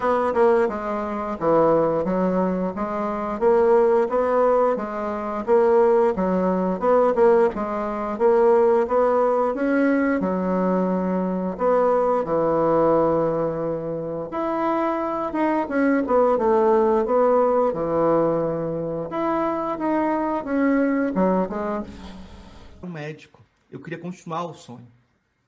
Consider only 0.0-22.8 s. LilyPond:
\new Staff \with { instrumentName = "bassoon" } { \time 4/4 \tempo 4 = 88 b8 ais8 gis4 e4 fis4 | gis4 ais4 b4 gis4 | ais4 fis4 b8 ais8 gis4 | ais4 b4 cis'4 fis4~ |
fis4 b4 e2~ | e4 e'4. dis'8 cis'8 b8 | a4 b4 e2 | e'4 dis'4 cis'4 fis8 gis8 | }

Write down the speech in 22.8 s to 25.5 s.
um médico. Eu queria continuar o sonho.